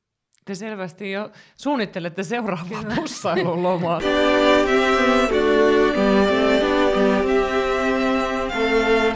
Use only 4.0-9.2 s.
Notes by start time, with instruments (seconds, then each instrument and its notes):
4.00 cello B3, viola D4, violin G4 D5
4.64 cello C4, viola C4, violin E5
4.97 viola B3
5.28 viola A3, cello D4, violin F#4 D5
5.93 cello G3, viola B3, violin G4
6.28 cello A3, viola C4
6.60 cello B3, viola D4
6.90 cello G3, viola B3
7.22 viola C4, cello C4, violin E5
8.48 cello A3, violin A4 F5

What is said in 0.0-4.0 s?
Te selvästi jo suunnittelette seuraavaa pussailulomaa